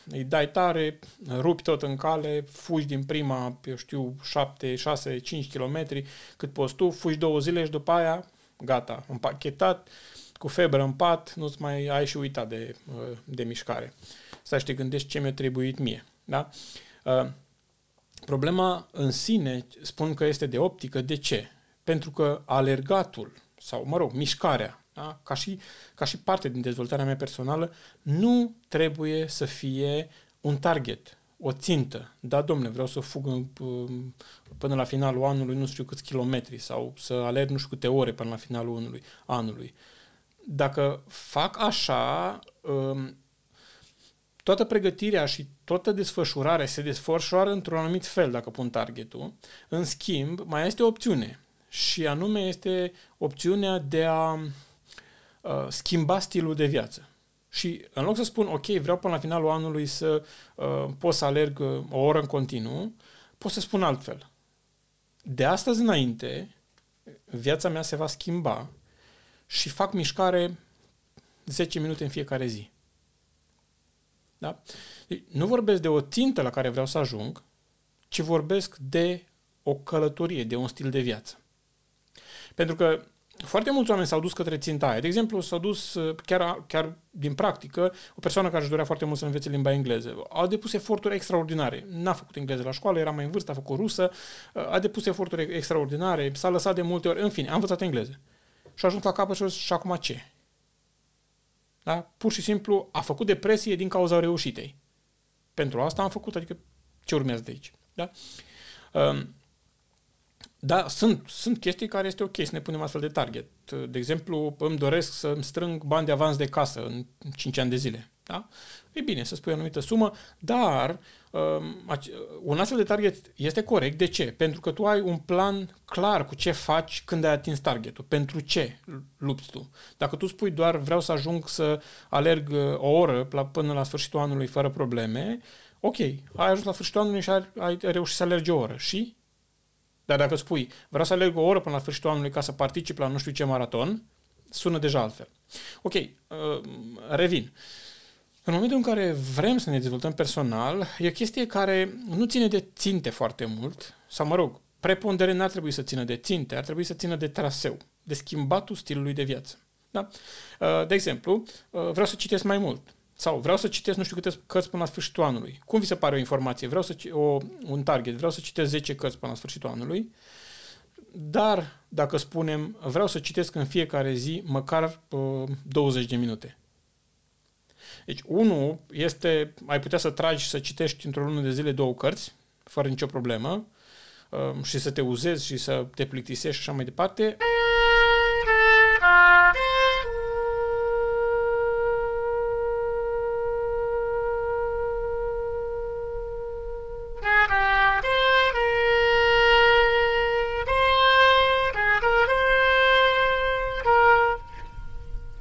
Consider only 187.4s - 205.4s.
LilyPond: \new Staff \with { instrumentName = "oboe" } { \time 4/4 \tempo 4 = 113 ais'2 a'4 f'4 | c''4 ais'2.~ | ais'1~ | ais'1~ |
ais'2~ ais'8 gis'8 g'4 | c''4 ais'2.~ | ais'4 c''2 gis'8 ais'8 | c''2. ais'4 | }